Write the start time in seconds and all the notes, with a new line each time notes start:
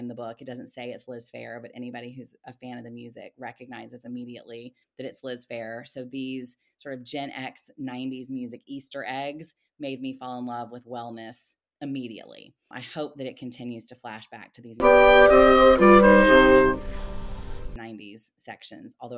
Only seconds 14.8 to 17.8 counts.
14.80 B3 G4 D5 G5
15.29 C4 D#5
15.58 C5
15.77 G3 F4 B4 D5
16.02 D#4 C5
16.27 C3 G4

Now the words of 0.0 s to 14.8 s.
in the book. It doesn't say it's Liz Phair, but anybody who's a fan of the music recognizes immediately that it's Liz Phair. So these sort of Gen X 90s music Easter eggs made me fall in love with wellness immediately. I hope that it continues to flash back to these